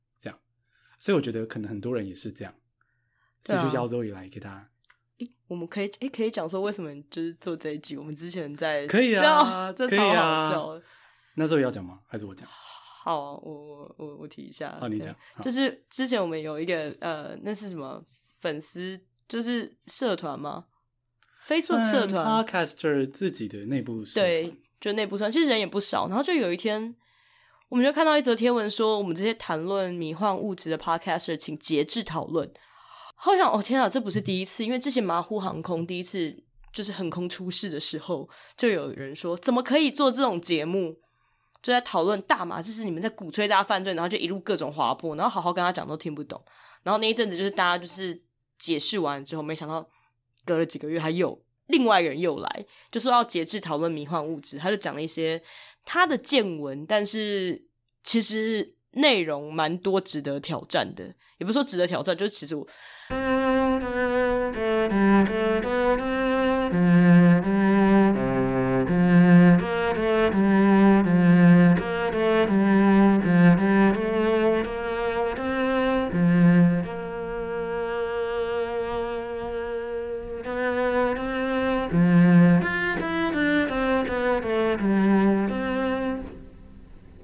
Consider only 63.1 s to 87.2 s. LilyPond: \new Staff \with { instrumentName = "cello" } { \time 4/4 \tempo 4 = 83 c'4 b4 a8 g8 a8 b8 | c'4 f4 g4 c4 | f4 ais8 a8 g4 f4 | ais8 a8 g4 f8 g8 a4 |
ais4 c'4 f4 ais4~ | ais1 | b4 c'4 f4 f'8 e'8 | d'8 c'8 b8 a8 g4 c'4 | }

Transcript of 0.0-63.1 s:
这样。所以我觉得可能很多人也是这样，所以就邀 Zoe 来给大家。诶，我们可以，诶，可以讲说为什么就是做这一集？我们之前在可以啊， 这超好笑。那 Zoe 要讲吗？还是我讲？好，我我我我提一下。好，你讲。就是之前我们有一个呃，那是什么粉丝？就是社团吗？Facebook 社团，Podcaster 自己的内部社团。对，就内部社团，其实人也不少。然后就有一天，我们就看到一则贴文说，我们这些谈论迷幻物质的 Podcaster，请节制讨论。好想，哦天啊，这不是第一次，因为之前马虎航空第一次就是横空出世的时候，就有人说，怎么可以做这种节目？就在讨论大麻，就是你们在鼓吹大家犯罪，然后就一路各种滑坡，然后好好跟他讲都听不懂。然后那一阵子就是大家就是解释完之后，没想到隔了几个月，还有另外一个人又来，就说要节制讨论迷幻物质，他就讲了一些他的见闻，但是其实内容蛮多值得挑战的，也不是说值得挑战，就是其实我